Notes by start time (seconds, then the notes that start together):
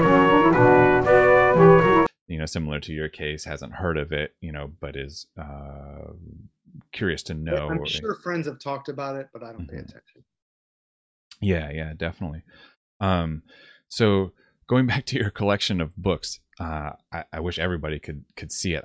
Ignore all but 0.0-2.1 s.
0.00 F#3 C#4 A#4 C#5
0.29 D4
0.40 E4
0.50 B2 D4 F#4 B4
1.04 B3 F#4 B4 D5
1.54 E3 G4 C#5
1.82 F#3 F#4 A#4
1.91 E4